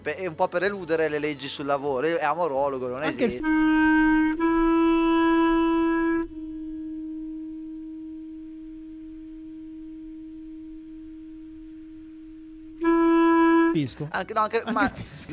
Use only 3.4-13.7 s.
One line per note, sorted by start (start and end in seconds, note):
3.40 4.34 D#4
4.37 6.23 E4
6.23 12.80 D#4
12.80 13.74 E4